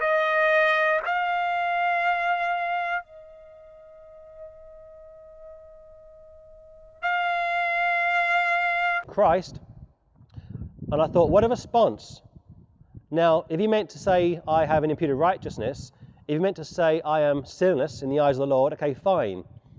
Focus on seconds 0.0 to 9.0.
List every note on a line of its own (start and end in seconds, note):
0.00 1.00 D#5
1.05 3.03 F5
3.03 7.02 D#5
7.02 9.02 F5